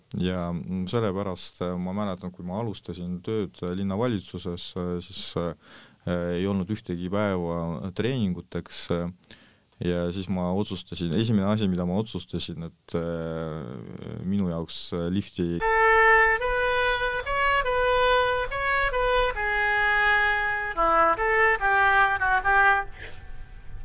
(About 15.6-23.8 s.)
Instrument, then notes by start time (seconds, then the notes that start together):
oboe
15.60 A4
16.40 B4
17.25 C#5
17.64 B4
18.50 C#5
18.91 B4
19.35 G#4
20.75 E4
21.17 A4
21.59 G4
22.19 F#4
22.44 G4